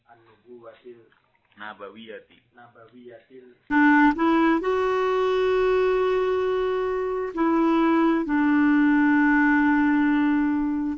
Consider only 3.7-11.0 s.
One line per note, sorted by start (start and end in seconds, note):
3.70 4.13 D4
4.15 4.60 E4
4.60 7.33 F#4
7.34 8.25 E4
8.25 10.98 D4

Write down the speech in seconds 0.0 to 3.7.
an-nubuwatil Nabawiyati. nabawiyatil